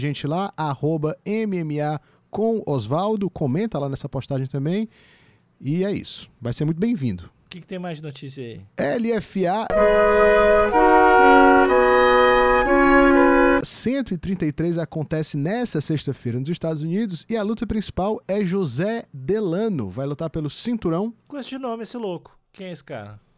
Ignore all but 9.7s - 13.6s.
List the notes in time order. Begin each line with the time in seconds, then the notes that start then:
9.70 G#3 B4 D#5
9.76 G#4
10.69 D#4 A#4 F#5
10.75 F#4
11.18 C#4
11.67 B3 D#5 G#5
12.64 C#4 F4 C#5
13.14 B4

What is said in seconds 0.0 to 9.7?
gente lá, arroba MMA com Osvaldo. Comenta lá nessa postagem também. E é isso. Vai ser muito bem-vindo. O que, que tem mais de notícia aí? LFA